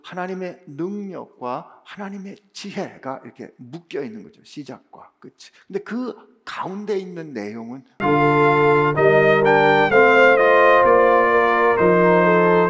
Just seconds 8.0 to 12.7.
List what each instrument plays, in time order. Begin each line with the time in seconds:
8.00 tuba D3, trombone F4, horn A4, trumpet F5
8.95 tuba G3, trombone D#4, horn A#4, trumpet D#5
9.44 trombone D4, trumpet G5
9.89 tuba A3, trombone C4, horn C5, trumpet F5
10.37 trombone F4, trumpet D#5
10.83 tuba A#3, trumpet D5
11.30 horn A#4
11.77 tuba F3, trombone D#4, trumpet C5
12.23 horn A4